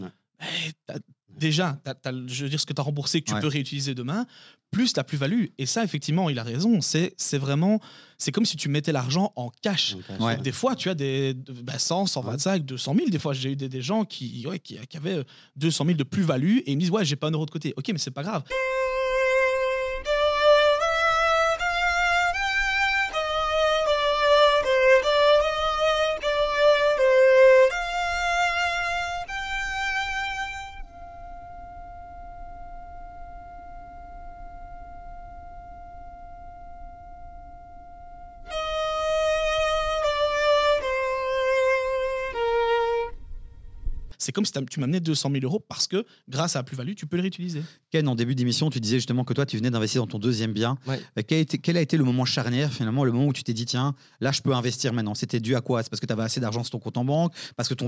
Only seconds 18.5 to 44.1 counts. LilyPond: \new Staff \with { instrumentName = "violin" } { \time 4/4 \tempo 4 = 78 c''2 d''4 e''4 | f''4 g''4 dis''4 d''4 | c''8 d''8 dis''4 d''4 c''4 | f''2 g''2 |
f''1~ | f''1~ | f''2 dis''2 | d''4 c''2 ais'4 | }